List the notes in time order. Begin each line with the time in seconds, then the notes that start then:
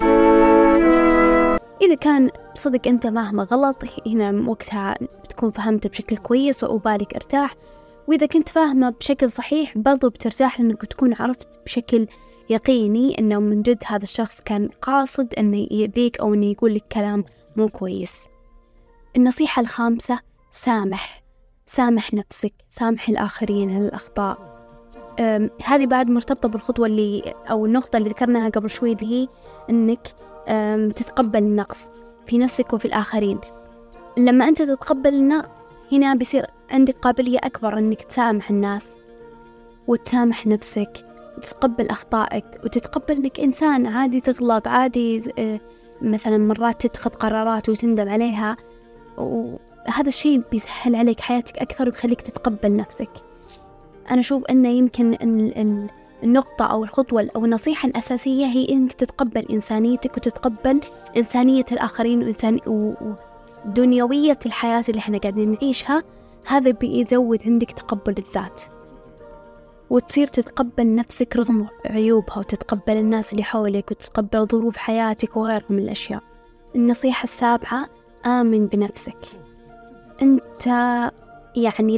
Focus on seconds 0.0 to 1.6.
0.00 A3 C#4 E4 A4
0.79 G#3 B3 E5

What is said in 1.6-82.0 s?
إذا كان صدق أنت فاهمة غلط هنا وقتها بتكون فهمت بشكل كويس وبالك أرتاح. وإذا كنت فاهمة بشكل صحيح برضو بترتاح لأنك تكون عرفت بشكل يقيني أنه من جد هذا الشخص كان قاصد أنه يأذيك أو أنه يقول لك كلام مو كويس. النصيحة الخامسة سامح. سامح نفسك سامح الآخرين على الأخطاء هذه بعد مرتبطة بالخطوة اللي أو النقطة اللي ذكرناها قبل شوي اللي هي أنك تتقبل النقص في نفسك وفي الآخرين. لما أنت تتقبل النقص هنا بيصير عندك قابلية أكبر أنك تسامح الناس وتسامح نفسك وتتقبل أخطائك وتتقبل أنك إنسان عادي تغلط عادي أه، مثلا مرات تتخذ قرارات وتندم عليها. وهذا الشيء بيسهل عليك حياتك أكثر وبيخليك تتقبل نفسك. أنا أشوف أنه يمكن أن النقطة أو الخطوة أو النصيحة الأساسية هي إنك تتقبل إنسانيتك وتتقبل إنسانية الآخرين وإنسان ودنيوية الحياة اللي إحنا قاعدين نعيشها. هذا بيزود عندك تقبل الذات. وتصير تتقبل نفسك رغم عيوبها وتتقبل الناس اللي حولك وتتقبل ظروف حياتك وغيرها من الأشياء. النصيحة السابعة آمن بنفسك. أنت يعني